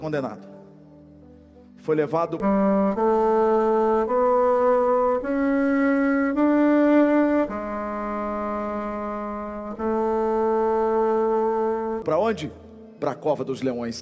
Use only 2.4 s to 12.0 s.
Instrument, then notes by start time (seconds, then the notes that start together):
bassoon
2.40 G3
2.95 A3
4.06 B3
5.22 C#4
6.35 D4
7.48 G#3
9.77 A3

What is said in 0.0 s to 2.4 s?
condenado. Foi levado